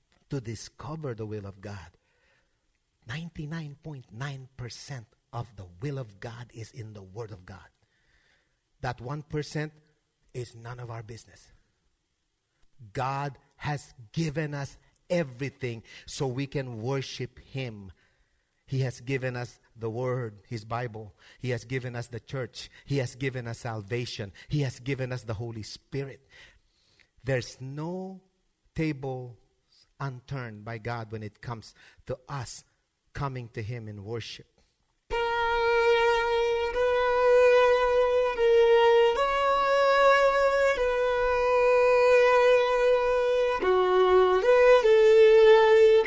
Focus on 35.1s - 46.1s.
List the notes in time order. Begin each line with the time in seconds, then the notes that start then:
35.11 A#4
36.73 B4
38.35 A#4
39.16 C#5
40.76 B4
43.62 F#4
44.42 B4
44.83 A4